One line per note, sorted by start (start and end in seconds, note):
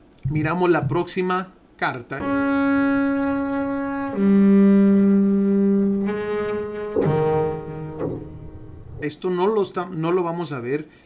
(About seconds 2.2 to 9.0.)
2.20 4.13 C#4
4.13 6.07 G3
6.07 7.03 G#3
7.04 8.01 D#3